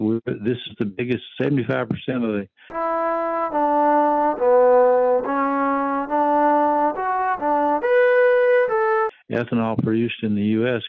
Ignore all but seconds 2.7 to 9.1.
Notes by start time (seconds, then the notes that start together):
2.70 E4
3.51 D4
4.38 B3
5.24 C#4
6.08 D4
6.95 F#4
7.39 D4
7.82 B4
8.68 A4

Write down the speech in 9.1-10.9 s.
ethanol produced in the U.S.